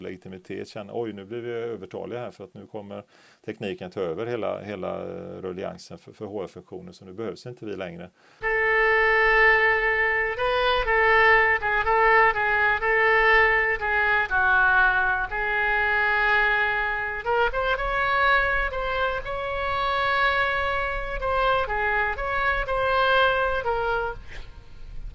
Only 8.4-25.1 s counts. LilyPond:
\new Staff \with { instrumentName = "oboe" } { \time 4/4 \tempo 4 = 122 a'1 | b'4 a'4. gis'8 a'4 | gis'4 a'2 gis'4 | fis'2 gis'2~ |
gis'2 ais'8 c''8 cis''4~ | cis''4 c''4 cis''2~ | cis''2 c''4 gis'4 | cis''4 c''2 ais'4 | }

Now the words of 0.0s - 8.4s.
legitimitet känna oj nu blir vi övertaliga här för att nu kommer tekniken ta över hela, hela rulliansen för, för HR-funktionen så nu behövs inte vi längre